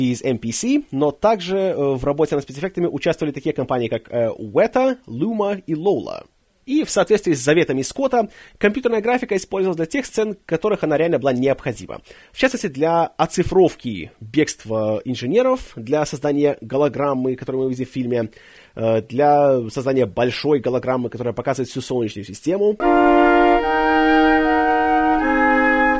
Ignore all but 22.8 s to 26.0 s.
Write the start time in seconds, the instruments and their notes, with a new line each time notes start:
22.80 bassoon D4, clarinet F4, oboe A#4, flute F5
23.59 bassoon D#4, clarinet D#4, flute G5
24.42 flute F#5
25.18 bassoon C4, oboe G#4, flute G#5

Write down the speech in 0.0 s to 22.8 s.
из MPC, но также э, в работе над спецэффектами участвовали такие компании, как э, Weta, Luma и Lola– и в соответствии с заветами Скотта, компьютерная графика использовалась для тех сцен, которых она реально была необходима. В частности, для оцифровки бегства инженеров, для создания голограммы, которую мы видим в фильме, э, для создания большой голограммы, которая показывает всю Солнечную систему,